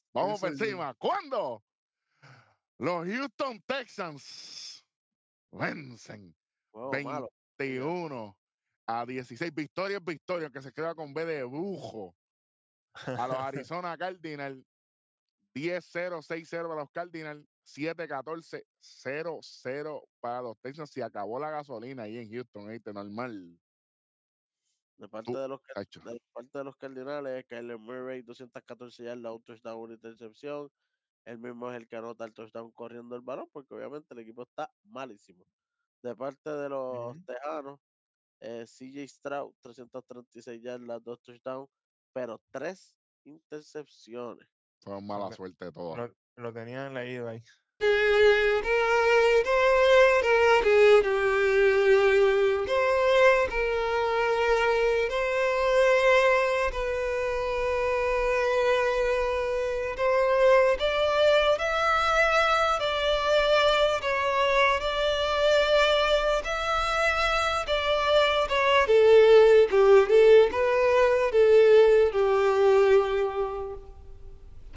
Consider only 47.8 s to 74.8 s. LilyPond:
\new Staff \with { instrumentName = "violin" } { \time 4/4 \tempo 4 = 74 gis'4 ais'4 c''4 ais'8 gis'8 | g'2 c''4 ais'4~ | ais'4 c''2 b'4~ | b'2. c''4 |
d''4 e''4. d''4. | cis''4 d''2 e''4~ | e''8 d''4 cis''8 a'4 g'8 a'8 | b'4 a'4 g'2 | }